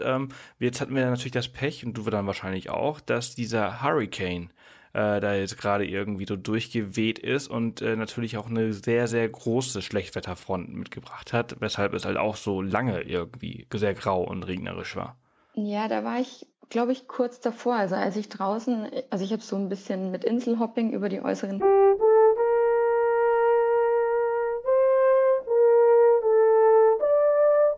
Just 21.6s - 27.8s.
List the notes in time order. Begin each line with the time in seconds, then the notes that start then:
21.60 G4
21.98 A4
22.36 A#4
24.64 C5
25.46 A#4
26.22 A4
27.00 D5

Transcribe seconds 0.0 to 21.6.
Ähm, jetzt hatten wir natürlich das Pech und du dann wahrscheinlich auch, dass dieser Hurricane äh, da jetzt gerade irgendwie so durchgeweht ist und äh, natürlich auch eine sehr, sehr große Schlechtwetterfront mitgebracht hat, weshalb es halt auch so lange irgendwie sehr grau und regnerisch war. Ja, da war ich, glaube ich, kurz davor. Also als ich draußen, also ich habe so ein bisschen mit Inselhopping über die äußeren